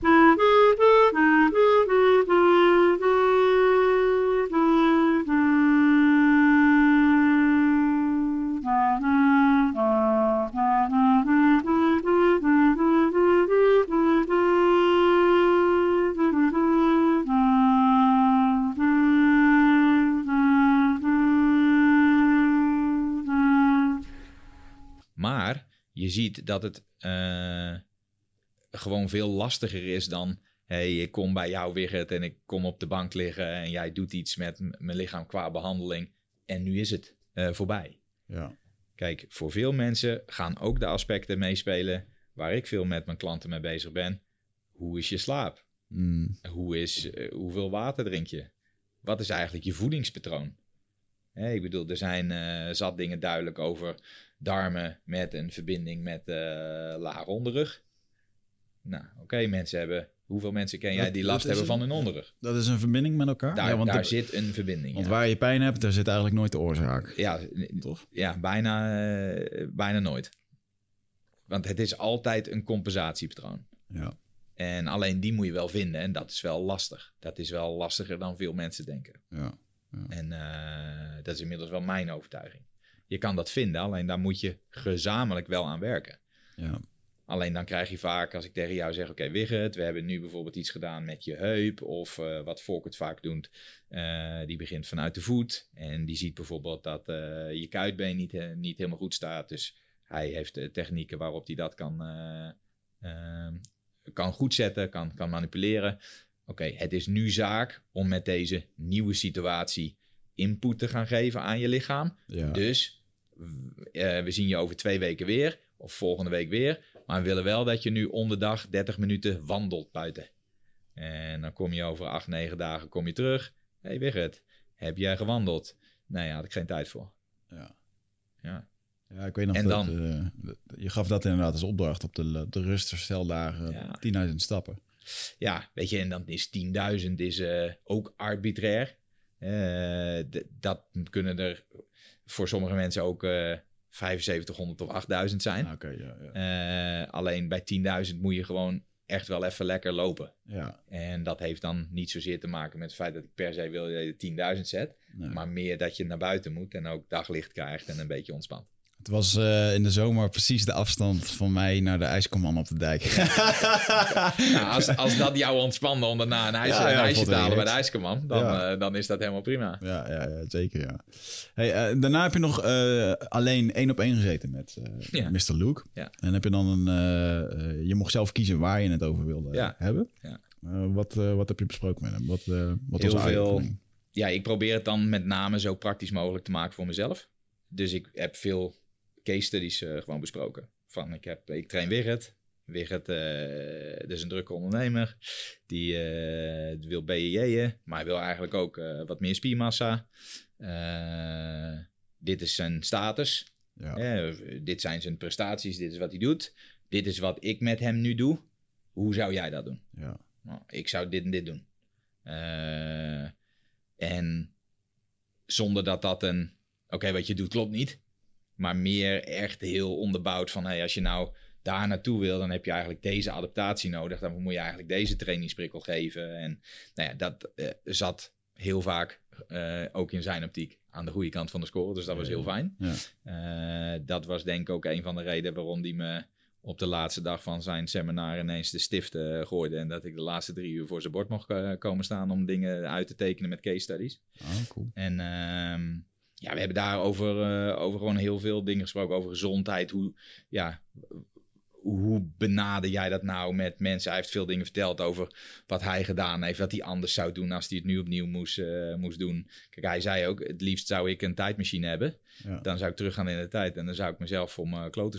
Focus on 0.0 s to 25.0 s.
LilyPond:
\new Staff \with { instrumentName = "clarinet" } { \time 4/4 \tempo 4 = 80 e'8 gis'8 a'8 dis'8 gis'8 fis'8 f'4 | fis'2 e'4 d'4~ | d'2.~ d'8 b8 | cis'4 a4 b8 c'8 d'8 e'8 |
f'8 d'8 e'8 f'8 g'8 e'8 f'4~ | f'4. e'16 d'16 e'4 c'4~ | c'4 d'2 cis'4 | d'2. cis'4 | }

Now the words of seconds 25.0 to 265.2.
Maar je ziet dat het gewoon veel lastiger is dan... hey, ik kom bij jou, Wigert, en ik kom op de bank liggen... en jij doet iets met mijn lichaam qua behandeling... en nu is het eh, voorbij. Ja. Kijk, voor veel mensen gaan ook de aspecten meespelen... waar ik veel met mijn klanten mee bezig ben. Hoe is je slaap? Mm. Hoe is, eh, hoeveel water drink je? Wat is eigenlijk je voedingspatroon? Hè, ik bedoel, er zijn eh, zat dingen duidelijk over darmen met een verbinding met lage onderrug. Nou, oké, mensen hebben... Hoeveel mensen ken jij die last hebben van hun onderrug? Dat is een verbinding met elkaar? Daar, ja, want daar de- zit een verbinding. want ja. waar je pijn hebt, daar zit eigenlijk nooit de oorzaak. Ja, Toch? ja bijna, eh, bijna nooit. Want het is altijd een compensatiepatroon. Ja. En alleen die moet je wel vinden. En dat is wel lastig. Dat is wel lastiger dan veel mensen denken. Ja. En eh, dat is inmiddels wel mijn overtuiging. Je kan dat vinden, alleen daar moet je gezamenlijk wel aan werken. Ja. Alleen dan krijg je vaak, als ik tegen jou zeg: Oké, Wigert, we hebben nu bijvoorbeeld iets gedaan met je heup. Of eh, wat Volkert vaak doet, eh, die begint vanuit de voet. En die ziet bijvoorbeeld dat eh, je kuitbeen niet, niet helemaal goed staat. Dus hij heeft technieken waarop hij dat kan, eh, eh, kan goedzetten, kan, kan manipuleren. Oké, het is nu zaak om met deze nieuwe situatie input te gaan geven aan je lichaam. Ja. Dus we zien je over twee weken weer, of volgende week weer. Maar we willen wel dat je nu om de dag 30 minuten wandelt buiten. En dan kom je over acht, negen dagen kom je terug. Hé hey Wigert, heb jij gewandeld? Nee, daar had ik geen tijd voor. Ja. Ja, Ja, ik weet nog En dat... dan? eh, dat- je gaf dat inderdaad als opdracht op de, de rusthersteldagen. Ja. 10.000 stappen. ja weet je, en dan is 10.000 is eh, ook arbitrair. Eh, dat kunnen er voor sommige mensen ook eh 7500 of 8000 zijn. Ah, ja, ja. Eh, alleen bij 10.000 moet je gewoon echt wel even lekker lopen. ja. En dat heeft dan niet zozeer te maken met het feit dat ik per se wil dat je 10.000 zet. Nee. Maar meer dat je naar buiten moet en ook daglicht krijgt en een beetje ontspant. Het was eh, in de zomer precies de afstand van mij naar de ijskomman op de dijk. Nou, als, als dat jou ontspande om daarna een ijsje, Ja, ja, een ik ijsje vond te halen bij de ijskerman, dan, Ja. eh, dan is dat helemaal prima. Ja, ja, ja zeker ja. Hey, eh, daarna heb je nog alleen één op één gezeten met. Mr. Luke. En heb je dan een... je mocht zelf kiezen waar je het over wilde hebben. Ja. Wat, wat heb je besproken met hem? Wat, wat Heel was veel. Ja, ik probeer het dan met name zo praktisch mogelijk te maken voor mezelf. Dus ik heb veel case studies eh, gewoon besproken. Van ik, heb, ik train Wigert. Wigert eh is een drukke ondernemer. Die eh, wil BJJ'en, maar hij wil eigenlijk ook wat meer spiermassa. Dit is zijn status. Ja. Dit zijn zijn prestaties, dit is wat hij doet. Dit is wat ik met hem nu doe. Hoe zou jij dat doen? Ja. Nou, ik zou dit en dit doen. En zonder dat dat een... Oké, wat je doet klopt niet. Maar meer echt heel onderbouwd van... Hey, als je nou daar naartoe wil... dan heb je eigenlijk deze adaptatie nodig. Dan moet je eigenlijk deze trainingsprikkel geven. En nou ja, dat eh, zat heel vaak eh, ook in zijn optiek aan de goede kant van de score. Dus dat was heel fijn. Ja. Eh, dat was denk ik ook een van de redenen waarom die me op de laatste dag van zijn seminar ineens de stift eh, gooide. En dat ik de laatste drie uur voor zijn bord mocht komen staan om dingen uit te tekenen met case studies. Oh, cool. En ehm, ja, we hebben daar over, eh, over gewoon heel veel dingen gesproken. Over gezondheid. Hoe, ja, hoe benader jij dat nou met mensen? Hij heeft veel dingen verteld over wat hij gedaan heeft. Wat hij anders zou doen als hij het nu opnieuw moest, eh, moest doen. Kijk, hij zei ook, het liefst zou ik een tijdmachine hebben. Ja. Dan zou ik teruggaan in de tijd en dan zou ik mezelf voor mijn kloten